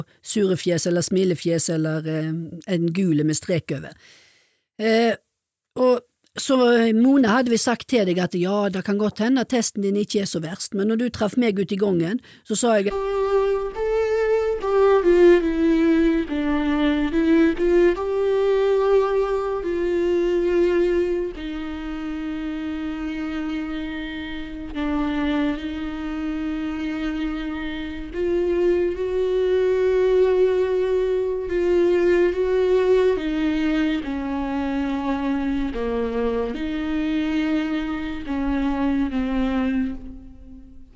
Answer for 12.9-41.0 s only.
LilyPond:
\new Staff \with { instrumentName = "viola" } { \time 4/4 \tempo 4 = 71 g'4 a'4 g'8 f'8 e'4 | d'4 e'8 f'8 g'2 | f'2 dis'2~ | dis'2 d'4 dis'4~ |
dis'2 f'4 fis'4~ | fis'2 f'4 fis'4 | dis'4 cis'2 ais4 | dis'2 cis'4 c'4 | }